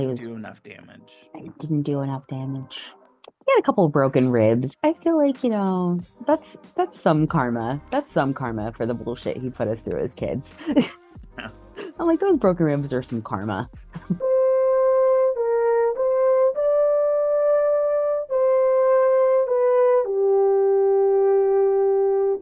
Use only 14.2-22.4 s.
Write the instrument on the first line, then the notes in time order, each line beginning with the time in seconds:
horn
14.20 C5
15.36 A#4
15.95 C5
16.54 D5
18.30 C5
19.47 B4
20.04 G4